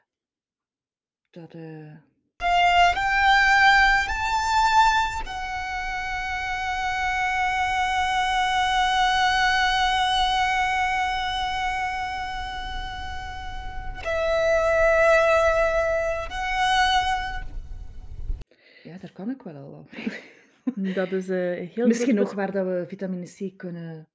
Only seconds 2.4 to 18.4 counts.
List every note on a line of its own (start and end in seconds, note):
2.40 2.95 F5
2.95 4.08 G5
4.08 5.21 A5
5.26 14.03 F#5
14.03 16.29 E5
16.29 17.42 F#5